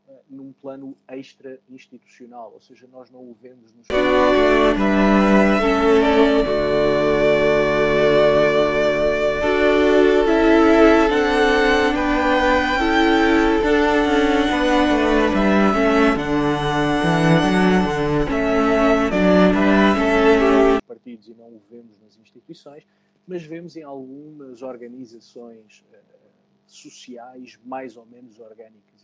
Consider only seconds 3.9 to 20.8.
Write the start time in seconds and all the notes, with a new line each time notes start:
3.90 B3 D4 F#4 D5
4.36 A3
4.75 G3 B4 E5
5.58 A3 C#4 A4
6.01 D5
6.45 D3 A3 F#4
9.40 D4 F#4 A4
10.25 C#4 E4 E5
11.09 C4 D4 F#5
11.94 B3 B4 G5
12.74 C#4 E4 A4
13.62 D4 F#5
14.04 C#4
14.50 B3 B4
14.89 A3
15.33 G3 E5
15.73 A3 C#4 A4
16.16 D3 D4 F#5
17.02 E3
17.43 F#3
17.84 D3
18.26 A3 C#4 E5
19.11 F#3 D4 D5
19.54 G3 B4 E5
19.94 A3 C#4 A4
20.39 G4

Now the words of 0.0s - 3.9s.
num plano extra-institucional, ou seja, nós não o vemos nos